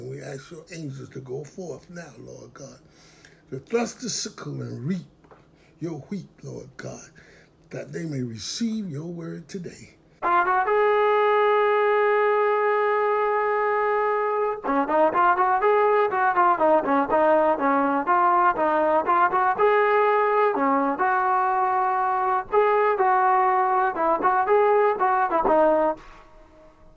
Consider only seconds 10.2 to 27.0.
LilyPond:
\new Staff \with { instrumentName = "trombone" } { \time 4/4 \tempo 4 = 122 f'8 fis'8 gis'2.~ | gis'1~ | gis'4 cis'8 dis'8 f'8 fis'8 gis'4 | fis'8 f'8 dis'8 cis'8 dis'4 cis'4 |
f'4 dis'4 f'8 fis'8 gis'4~ | gis'4 cis'4 fis'2~ | fis'4 gis'4 fis'2 | e'8 fis'8 gis'4 fis'8. e'16 dis'4 | }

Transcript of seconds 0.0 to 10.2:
And we ask your angels to go forth now, Lord God, to thrust the sickle and reap your wheat, Lord God, that they may receive your word today.